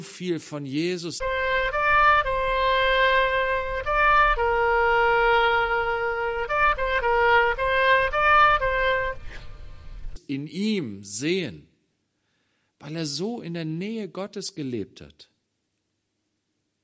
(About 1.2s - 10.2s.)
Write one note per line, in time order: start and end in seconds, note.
1.20 1.72 C5
1.72 2.24 D5
2.24 3.83 C5
3.85 4.36 D5
4.36 6.48 A#4
6.48 6.75 D5
6.77 7.01 C5
7.01 7.55 A#4
7.57 8.10 C5
8.12 8.60 D5
8.60 9.13 C5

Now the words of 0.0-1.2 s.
viel von Jesus